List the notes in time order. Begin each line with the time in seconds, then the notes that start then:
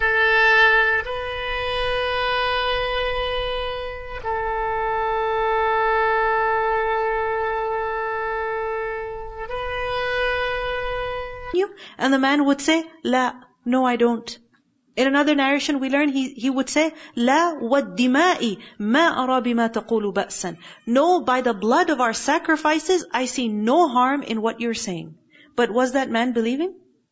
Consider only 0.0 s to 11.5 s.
0.00 A4
1.05 B4
4.23 A4
9.48 B4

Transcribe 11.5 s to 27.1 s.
you? And the man would say, La, no I don't. In another narration we learn he, he would say, لا والدماء ما أرى بما تقول بأسا. No, by the blood of our sacrifices, I see no harm in what you're saying. But was that man believing?